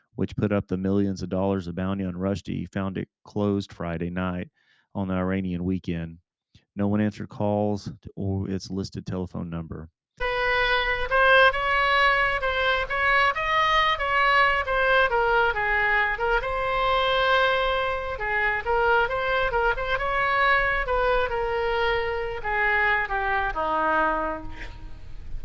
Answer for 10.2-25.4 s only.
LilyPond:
\new Staff \with { instrumentName = "oboe" } { \time 4/4 \tempo 4 = 135 b'2 c''4 cis''4~ | cis''4 c''4 cis''4 dis''4~ | dis''8 cis''4. c''4 ais'4 | gis'4. ais'8 c''2~ |
c''2 gis'4 ais'4 | c''4 ais'8 c''8 cis''2 | b'4 ais'2~ ais'8 gis'8~ | gis'4 g'4 dis'2 | }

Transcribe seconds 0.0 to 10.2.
which put up the millions of dollars of bounty on Rushdie, found it closed Friday night on the Iranian weekend. No one answered calls or its listed telephone number.